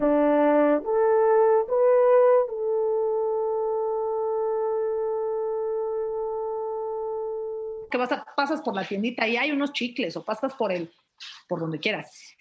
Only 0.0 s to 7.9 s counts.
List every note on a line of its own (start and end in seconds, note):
0.00 0.83 D4
0.84 1.67 A4
1.68 2.48 B4
2.48 7.90 A4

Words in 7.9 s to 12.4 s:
Que vas a, pasas por la tiendita y hay unos chicles o pasas por el, por donde quieras.